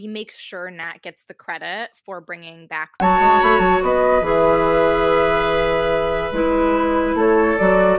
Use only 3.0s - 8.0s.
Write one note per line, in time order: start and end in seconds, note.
3.00 3.20 F#3
3.00 4.22 F#4
3.00 3.84 C#5
3.00 3.42 A5
3.20 3.40 G#3
3.42 3.59 A3
3.42 3.58 B5
3.58 3.80 F#3
3.58 3.79 A5
3.82 4.21 B3
3.82 7.16 B4
3.82 4.25 D#5
4.21 6.29 E3
4.21 6.30 G#4
4.21 6.34 E5
6.32 7.14 G#3
6.32 7.58 E4
6.32 7.17 B4
7.14 7.56 A3
7.14 7.99 A4
7.14 7.57 C#5
7.57 7.99 F#3
7.57 7.99 F#4
7.57 7.99 D5